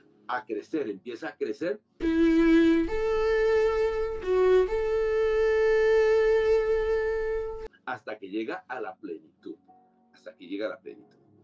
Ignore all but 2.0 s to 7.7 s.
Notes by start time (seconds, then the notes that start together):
2.02 E4
2.88 A4
4.22 F#4
4.68 A4